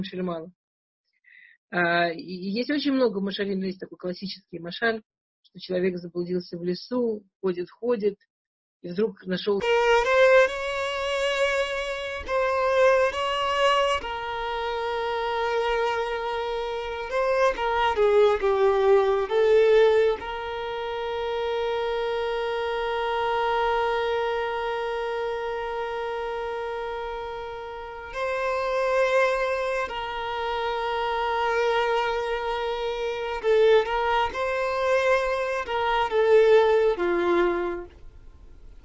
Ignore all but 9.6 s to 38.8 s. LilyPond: \new Staff \with { instrumentName = "violin" } { \time 4/4 \tempo 4 = 68 ais'8 c''8 cis''2 c''4 | cis''4 ais'2.~ | ais'8 c''8 ais'8 gis'8 g'4 a'4 | ais'1~ |
ais'1~ | ais'4 c''2 ais'4~ | ais'2. a'8 ais'8 | c''4. ais'8 a'4 f'4 | }